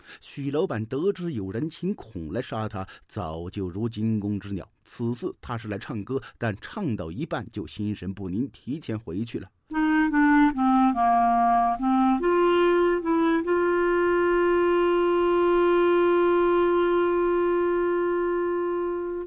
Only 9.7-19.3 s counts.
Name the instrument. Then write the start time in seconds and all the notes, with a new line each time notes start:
clarinet
9.70 D#4
10.09 D4
10.53 C4
10.93 A#3
11.78 C4
12.20 F4
13.01 E4
13.43 F4